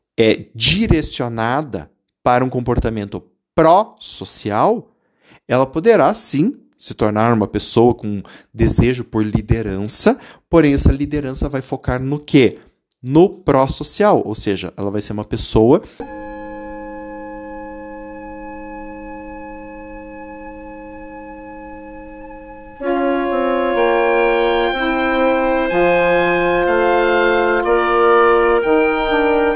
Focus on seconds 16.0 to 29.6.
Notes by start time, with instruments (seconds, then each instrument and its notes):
16.00 bassoon G#3, saxophone D#4, clarinet C5, oboe G#5
22.78 bassoon C#4, saxophone F4, clarinet C#5
23.30 bassoon C4
23.74 bassoon A#3, oboe G5
24.72 bassoon C4, saxophone E4, clarinet C5
25.69 bassoon F3, saxophone F4, oboe G#5
26.66 bassoon A3, oboe F5
27.64 bassoon A#3, clarinet A#4, oboe D5
28.61 bassoon D#3, saxophone D#4, oboe G5
29.09 saxophone D4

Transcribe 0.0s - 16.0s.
é direcionada para um comportamento pró-social, ela poderá sim se tornar uma pessoa com desejo por liderança, porém essa liderança vai focar no quê? No pró-social, ou seja, ela vai ser uma pessoa